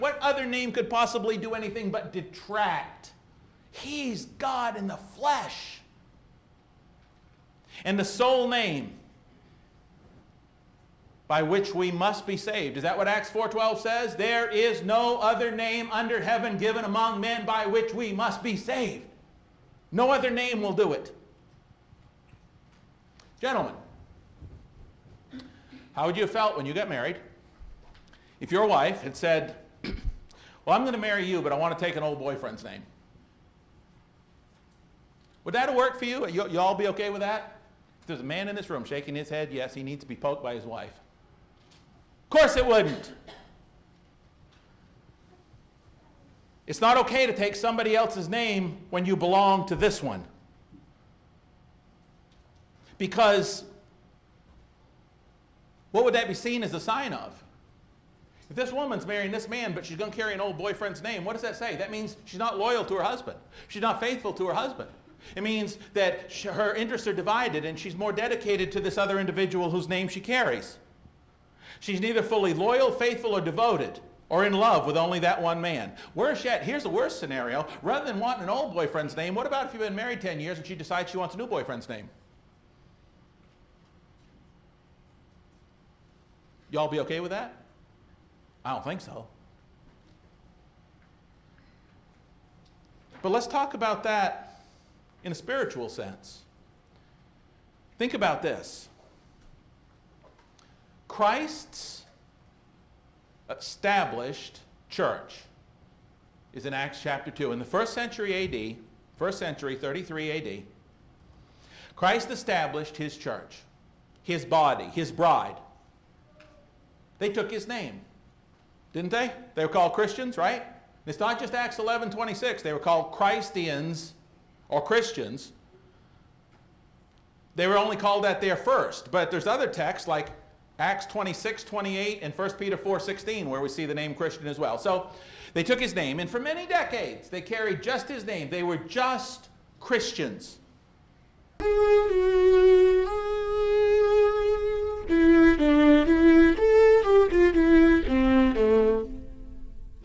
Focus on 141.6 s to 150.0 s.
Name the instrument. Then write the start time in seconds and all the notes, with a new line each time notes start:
viola
141.60 G#4
142.09 F#4
143.06 G#4
145.09 E4
145.58 D4
146.06 E4
146.57 A4
147.03 G4
147.31 F4
147.53 E4
148.07 C4
148.55 A3